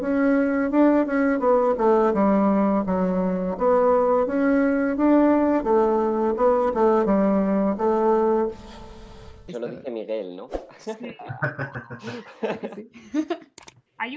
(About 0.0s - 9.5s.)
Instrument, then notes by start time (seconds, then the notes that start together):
bassoon
0.00 C#4
0.71 D4
1.06 C#4
1.39 B3
1.77 A3
2.13 G3
2.86 F#3
3.57 B3
4.26 C#4
4.97 D4
5.63 A3
6.36 B3
6.74 A3
7.05 G3
7.77 A3